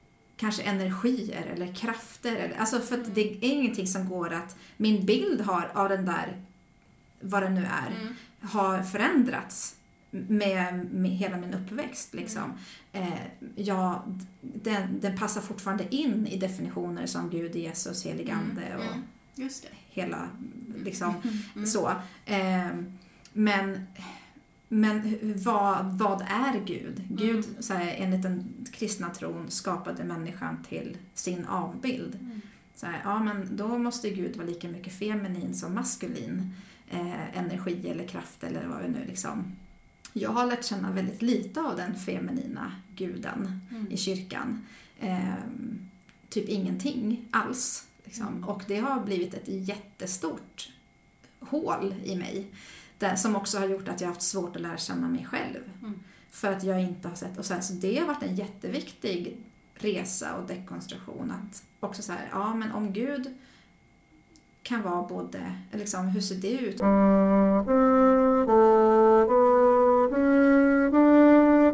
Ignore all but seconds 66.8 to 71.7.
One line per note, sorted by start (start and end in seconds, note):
66.80 67.62 G3
67.66 68.46 C4
68.46 69.26 A3
69.26 70.08 B3
70.10 70.91 C#4
70.91 71.73 D4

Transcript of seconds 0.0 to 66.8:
kanske energier eller krafter. Eller, alltså för att det är ingenting som går att... Min bild har av den där, vad det nu är, Mm. har förändrats med, med hela min uppväxt. Liksom. Eh, ja, den, den passar fortfarande in i definitioner som Gud, Jesus, helig ande och Mm. Hela liksom Mm. så. Eh, men men vad, vad är Gud? Gud, så här, enligt den kristna tron, skapade människan till sin avbild. Mm. Så här, ja, men då måste Gud vara lika mycket feminin som maskulin eh, energi eller kraft eller vad det nu liksom. Jag har lärt känna väldigt lite av den feminina guden Mm. i kyrkan. Eh, typ ingenting alls. Liksom. Mm. Och det har blivit ett jättestort hål i mig. Där, som också har gjort att jag har haft svårt att lära känna mig själv. Mm. För att jag inte har sett... Och så, här, så det har varit en jätteviktig resa och dekonstruktion. Att också så här, ja men om Gud kan vara både, liksom, hur ser det ut?